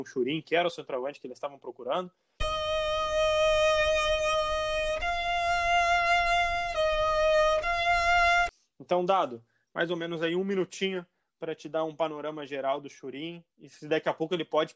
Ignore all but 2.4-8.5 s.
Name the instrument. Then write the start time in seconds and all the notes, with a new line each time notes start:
violin
2.40 D#5
5.01 F5
6.74 D#5
7.62 F5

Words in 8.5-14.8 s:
Então, dado mais ou menos aí um minutinho para te dar um panorama geral do Churin e se daqui a pouco ele pode